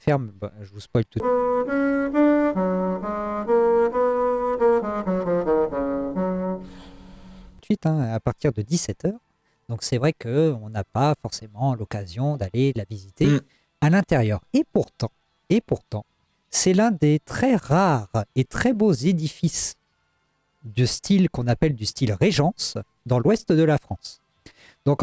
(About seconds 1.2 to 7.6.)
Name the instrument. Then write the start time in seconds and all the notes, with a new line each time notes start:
bassoon
1.20 B3
1.65 C#4
2.13 D4
2.54 F#3
3.02 G#3
3.46 A#3
3.91 B3
4.59 A#3
4.81 G#3
5.05 F#3
5.24 F3
5.44 D#3
5.70 C#3
6.14 F#3